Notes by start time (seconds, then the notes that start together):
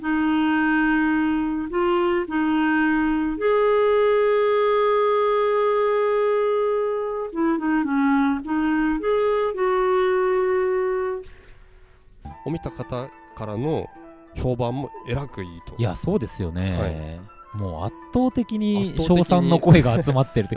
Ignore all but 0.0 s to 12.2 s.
0.00 D#4
1.69 F4
2.27 D#4
3.37 G#4
7.32 E4
7.58 D#4
7.84 C#4
8.44 D#4
8.99 G#4
9.54 F#4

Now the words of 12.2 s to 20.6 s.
を見た方からの評判もえらくいいと。いやそうですよね、もう圧倒的に称賛の声が集まってるって。